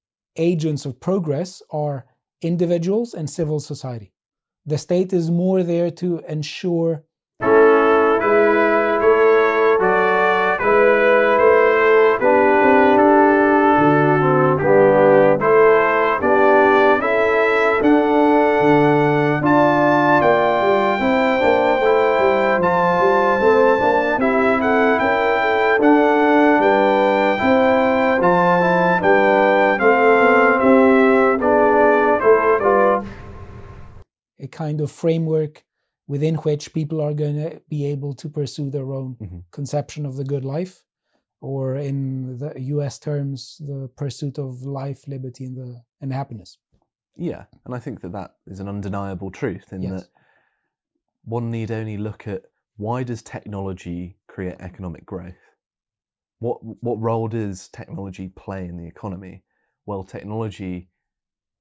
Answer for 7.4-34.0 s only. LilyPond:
<<
  \new Staff \with { instrumentName = "trumpet" } { \time 4/4 \tempo 4 = 75 a'4 b'4 cis''4 d''4 | b'4 c''4 b'4 a'4~ | a'4 g'4 c''4 d''4 | e''4 fis''2 a''4 |
g''2. a''4~ | a''4 e''8 fis''8 g''4 fis''4 | g''2 a''4 g''4 | f''4 e''4 d''4 c''8 d''8 | }
  \new Staff \with { instrumentName = "horn" } { \time 4/4 e'2 a'2 | b'4. a'8 g'2 | fis'4 d'4 a'4 g'4 | a'2. d''4~ |
d''4 c''2.~ | c''4 g'8 a'8 ais'8 a'4. | b'4 c''2 b'4 | a'4 g'4 gis'4 a'8 b'8 | }
  \new Staff \with { instrumentName = "trombone" } { \time 4/4 cis'4 e'2 fis'4 | e'2 d'2~ | d'8 c'8 b4 e'4 d'4 | e'4 d'2 f'4~ |
f'4 e'8 d'8 e'4 f'4 | c'8 d'8 e'2 d'4~ | d'4 e'4 f'8 e'8 d'4 | c'2 d'4 e'8 f'8 | }
  \new Staff \with { instrumentName = "tuba" } { \time 4/4 a4 gis4 a4 fis4 | gis4 a4 b8 c'8 d'4 | d4 g4 a4 b4 | cis'4 d'4 d4 d'4 |
ais8 g8 c'8 ais8 a8 g8 f8 g8 | a8 ais8 c'4 cis'4 d'4 | g4 c'4 f4 g4 | a8 b8 c'4 b4 a8 g8 | }
>>